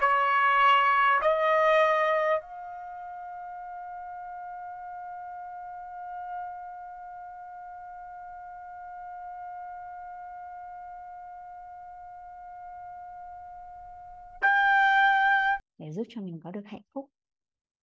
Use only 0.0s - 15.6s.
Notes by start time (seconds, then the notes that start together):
0.00 C#5
1.21 D#5
2.41 F5
14.42 G5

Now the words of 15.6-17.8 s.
để giúp cho mình có được hạnh phúc.